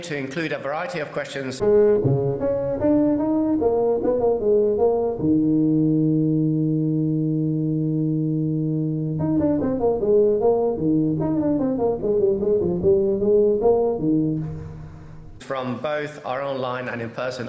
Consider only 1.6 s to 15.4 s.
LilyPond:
\new Staff \with { instrumentName = "tuba" } { \time 4/4 \tempo 4 = 150 gis4 cis4 cis'4 d'4 | dis'4 ais4 b8 ais8 gis4 | ais4 dis2.~ | dis1~ |
dis2. dis'8 d'8 | c'8 ais8 gis4 ais4 dis4 | dis'8 d'8 c'8 ais8 gis8 g8 gis8 f8 | g4 gis4 ais4 dis4 | }